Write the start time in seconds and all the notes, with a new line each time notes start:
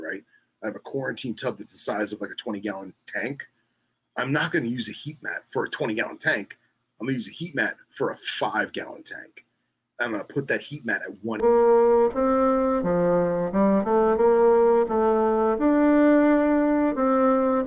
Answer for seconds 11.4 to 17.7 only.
11.40 A#3
12.14 C4
12.82 F3
13.52 G3
13.84 A3
14.16 A#3
14.88 A3
15.58 D4
16.95 C4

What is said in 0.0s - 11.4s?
right? I have a quarantine tub that's the size of like a 20 gallon tank. I'm not going to use a heat mat for a 20 gallon tank. I'm going to use a heat mat for a five gallon tank. I'm going to put that heat mat at one